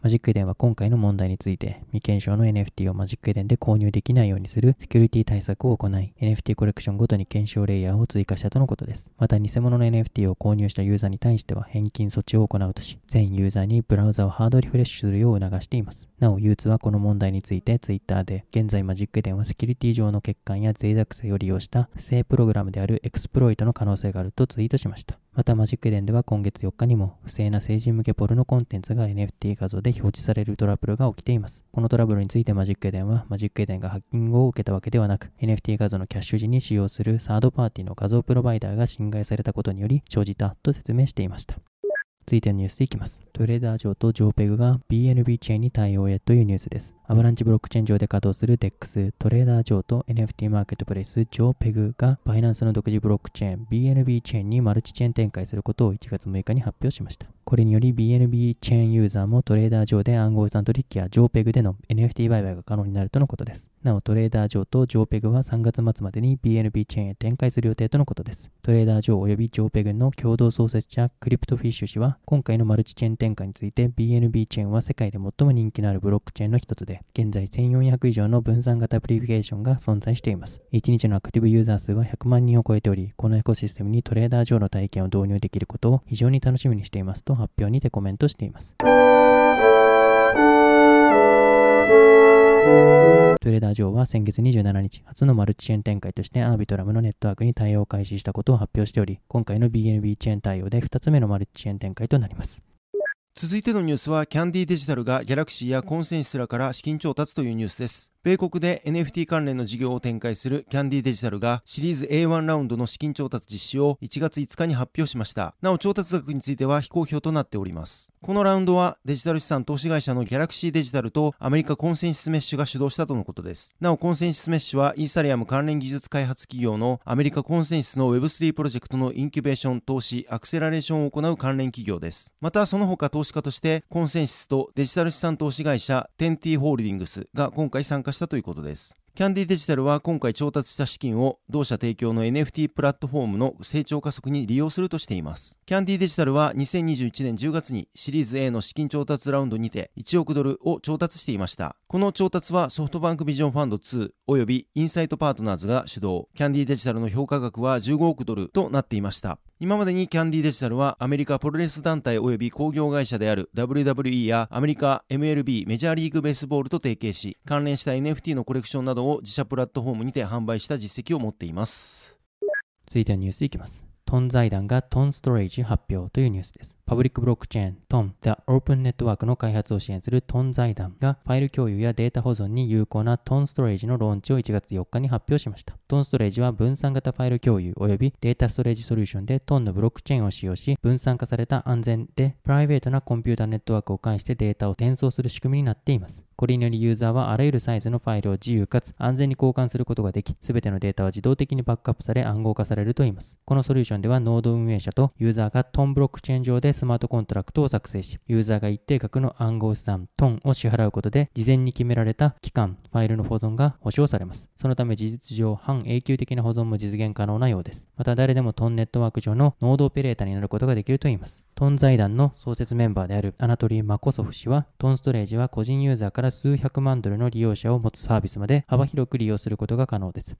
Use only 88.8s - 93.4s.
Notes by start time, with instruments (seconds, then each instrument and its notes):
88.80 tuba B3, trombone D4, horn B4, trumpet G5
89.57 tuba A3, trombone E4, horn C#5
90.34 tuba D4, trombone D4, horn A4, trumpet F#5
91.08 tuba G#3, horn B4, trumpet E5
91.86 tuba A3, trombone C#4, horn A4
92.62 tuba D3, trombone B3
92.99 tuba E3, horn G#4